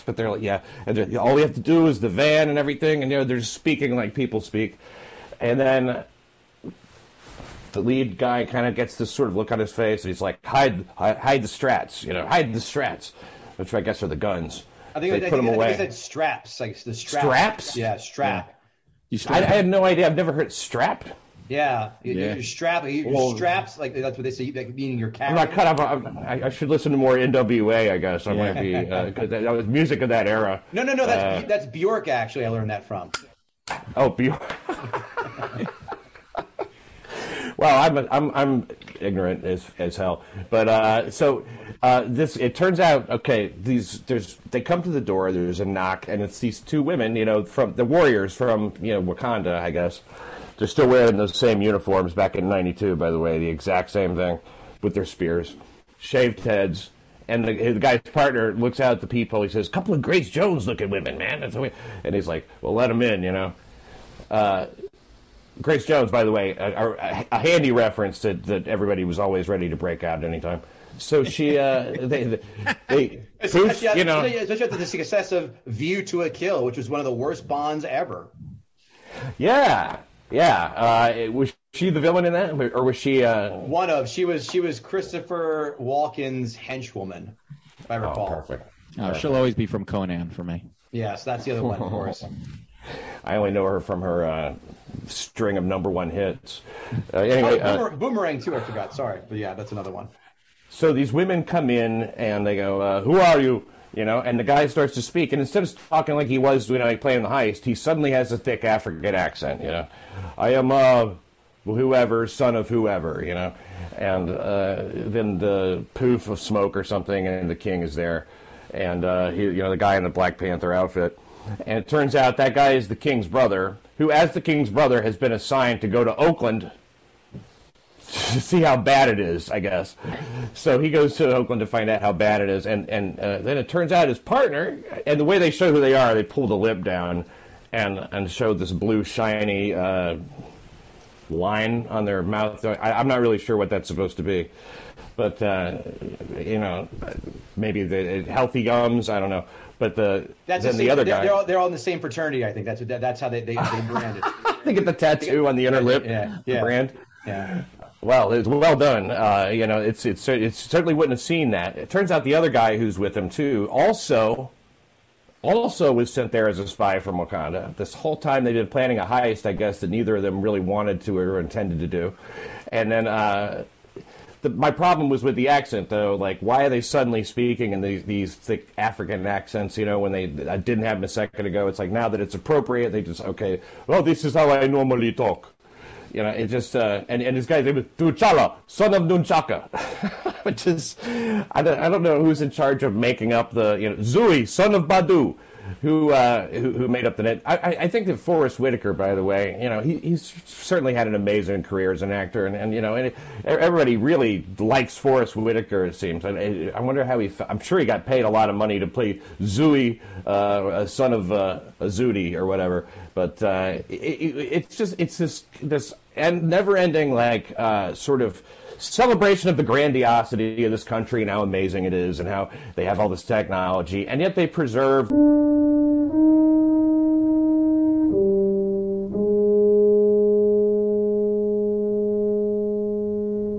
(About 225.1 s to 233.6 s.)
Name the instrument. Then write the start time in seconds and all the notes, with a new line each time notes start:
tuba
225.10 D4
226.09 D#4
228.11 G3
229.13 G#3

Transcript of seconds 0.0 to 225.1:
but they're like, yeah, and all we have to do is the van and everything, and you know, they're speaking like people speak, and then the lead guy kind of gets this sort of look on his face, and he's like, hide, hide the strats, you know, hide the strats, which I guess are the guns. I think, they I, put I, them I away. said straps, like the straps. Straps? Yeah, strap. Yeah. I, I, had no idea. I've never heard strap. Yeah, you, yeah. you strap. You, well, straps like that's what they say. Like, meaning your cat. I'm not cut off. I, I, should listen to more NWA. I guess I yeah. might be because uh, that, that, was music of that era. No, no, no. That's uh, that's Bjork. Actually, I learned that from. Oh, Bjork. well, I'm I'm I'm ignorant as as hell, but uh, so uh, this it turns out okay. These there's they come to the door. There's a knock, and it's these two women. You know, from the warriors from you know Wakanda, I guess. They're still wearing those same uniforms back in '92. By the way, the exact same thing with their spears, shaved heads. And the, the guy's partner looks out at the people. He says, "Couple of Grace Jones looking women, man." And he's like, "Well, let them in," you know. Uh, Grace Jones, by the way, a, a, handy reference that, that everybody was always ready to break out at any time. So she, uh, they, they, they especially, you know, especially after the success of View to a Kill, which was one of the worst Bonds ever. Yeah, yeah. Uh, was she the villain in that, or was she uh... one of? She was. She was Christopher Walken's henchwoman, if I recall. Oh, perfect. Oh, she'll always be from Conan for me. Yes, that's the other one, of course. I only know her from her uh, string of number one hits. Uh, anyway, oh, uh, Boomerang too. I forgot. Sorry, but yeah, that's another one. So these women come in and they go, uh, "Who are you?" You know, and the guy starts to speak, and instead of talking like he was, you know, like playing the heist, he suddenly has a thick African accent. You know, I am uh, whoever, son of whoever. You know, and uh, then the poof of smoke or something, and the king is there, and uh, he, you know, the guy in the Black Panther outfit and it turns out that guy is the king's brother, who, as the king's brother, has been assigned to go to Oakland to see how bad it is, I guess. So he goes to Oakland to find out how bad it is, and and uh, then it turns out his partner, and the way they show who they are, they pull the lip down and and show this blue shiny uh, line on their mouth. I, am not really sure what that's supposed to be, but uh, you know, maybe the healthy gums. I don't know. But the that's then the, the other guy, they're all, they're all in the same fraternity. I think that's what, that's how they they, they brand it. they get the tattoo on the inner lip. Yeah, yeah. brand. Yeah. Well, it's well done. Uh, you know, it's it's it certainly wouldn't have seen that. It turns out the other guy who's with him too also also was sent there as a spy from Wakanda. This whole time they've been planning a heist, I guess, that neither of them really wanted to or intended to do. And then uh, the, my problem was with the accent, though. Like, why are they suddenly speaking in these, these thick African accents? You know, when they I didn't have them a second ago. It's like now that it's appropriate, they just okay. Well, this is how I normally talk. You know, it just uh, and and this guy's name is T'Challa, son of Nunchaka, which is I don't, I don't know who's in charge of making up the you know Zui, son of Badu. Who, uh, who who made up the net. I, I- think that Forest Whitaker, by the way, you know, he, he's certainly had an amazing career as an actor, and, and you know, and it, everybody really likes Forest Whitaker. It seems, I, I wonder how he. I'm sure he got paid a lot of money to play Zooey, uh, a son of uh, a Zudi or whatever. But uh, it, it, it's just it's this this and never-ending like uh, sort of celebration of the grandiosity of this country and how amazing it is and how they have all this technology and yet they preserve